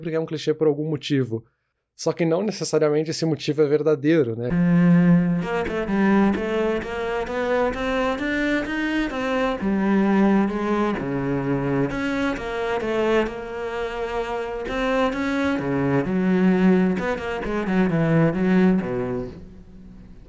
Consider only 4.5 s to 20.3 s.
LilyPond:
\new Staff \with { instrumentName = "cello" } { \time 4/4 \tempo 4 = 130 f2 ais8 a8 g4 | a4 ais4 b4 c'4 | d'4 dis'4 c'4 g4~ | g4 gis4 cis2 |
cis'4 ais4 a4 ais4~ | ais2 c'4 cis'4 | cis4 fis2 b8 ais8 | gis8 fis8 e4 fis4 b,4 | }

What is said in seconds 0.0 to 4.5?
porque é um clichê por algum motivo. Só que não necessariamente esse motivo é verdadeiro, né?